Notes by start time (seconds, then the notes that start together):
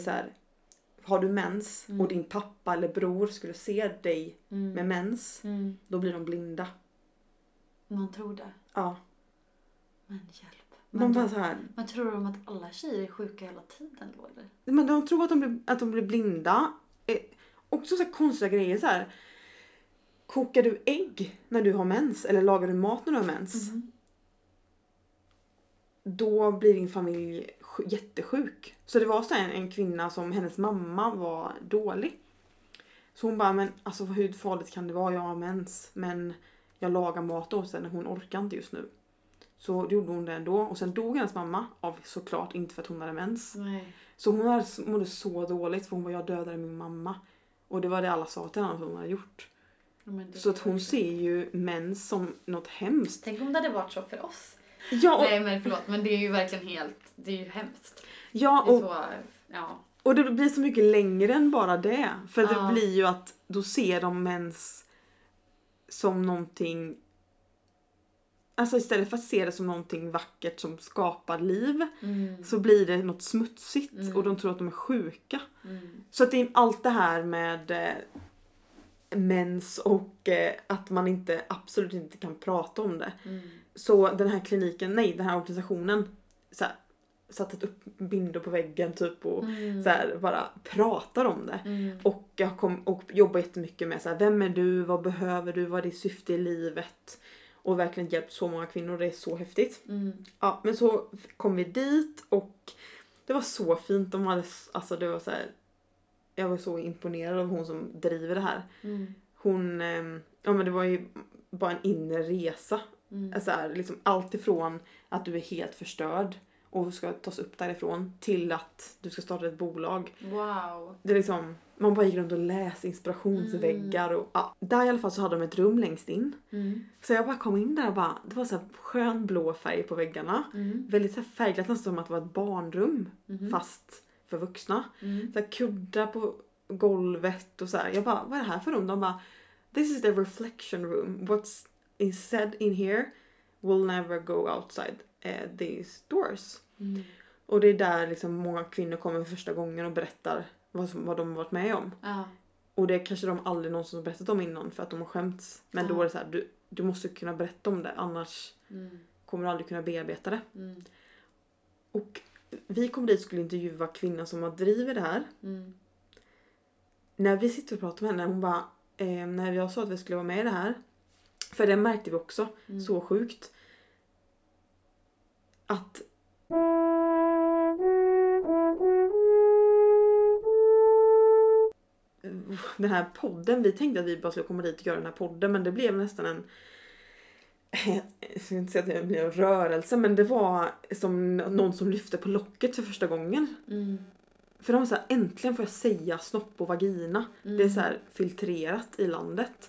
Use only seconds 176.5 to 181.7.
176.51 E4
177.77 F#4
178.44 E4
178.79 F#4
179.09 G#4
180.42 A4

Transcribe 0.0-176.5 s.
så här, har du mens Mm. och din pappa eller bror skulle se dig Mm. med mens, Mm. då blir de blinda. Man tror det. Ja. Men hjälp. Man så här, men tror de att alla tjejer är sjuka hela tiden då eller? men de tror att de blir, att de blir blinda. Eh, också så konstiga grejer så här. Kokar du ägg när du har mens eller lagar du mat när du har mens? Mhm. Då blir din familj sj- jättesjuk. Så det var så en, en kvinna som hennes mamma var dålig. Så hon bara, men alltså hur farligt kan det vara? Jag har mens men jag lagar mat åt henne, hon orkar inte just nu. Så då gjorde hon det ändå och sen dog hennes mamma av såklart inte för att hon hade mens. Nej. Så hon hade, mådde så dåligt för hon var jag dödade min mamma. Och det var det alla sa till henne att hon hade gjort. Så att hon ser ju mens som något hemskt. Tänk om det hade varit så för oss. Ja och, Nej men förlåt men det är ju verkligen helt, det är ju hemskt. ja, och, så, ja. och det blir så mycket längre än bara det. För Ja. det blir ju att då ser de mens som någonting Alltså istället för att se det som någonting vackert som skapar liv Mm. så blir det något smutsigt Mm. och de tror att de är sjuka. Mm. Så att det är allt det här med eh, mens och eh, att man inte absolut inte kan prata om det. Mm. Så den här kliniken, nej den här organisationen så här, satte upp bindor på väggen typ och Mm. så här, bara pratar om det. Mm. Och jag kom och jobbar jättemycket med så här, vem är du, vad behöver du, vad är ditt syfte i livet? Och verkligen hjälpt så många kvinnor, det är så häftigt. Mm. Ja men så kom vi dit och det var så fint. De hade, alltså det var så här, jag var så imponerad av hon som driver det här. Mm. Hon, ehm, ja men det var ju bara en inre resa. Mm. Så här, liksom allt ifrån att du är helt förstörd och ska tas upp därifrån till att du ska starta ett bolag. Wow. Det är liksom, man bara gick runt och läste inspirationsväggar och ja, där i alla fall så hade de ett rum längst in. Mm. Så jag bara kom in där och bara, det var så här skön blå färg på väggarna. Mm. Väldigt så här färgglatt nästan som att det var ett barnrum Mhm. fast för vuxna. Mm. Så här kuddar på golvet och så här. Jag bara, vad är det här för rum? De bara, this is the reflection room. What's is said in here will never go outside eh, these doors. Mm. Och det är där liksom många kvinnor kommer för första gången och berättar vad, som, vad de har varit med om. Ja. Och det kanske de aldrig någonsin har berättat om innan för att de har skämts. Men då Ja. är det så här, du, du måste kunna berätta om det annars Mm. kommer du aldrig kunna bearbeta det. Mm. Och vi kom dit och skulle intervjua kvinnan som har driver det här. Mm. När vi sitter och pratar med henne, hon bara, eh, när jag sa att vi skulle vara med i det här. För det märkte vi också, Mm. så sjukt. Att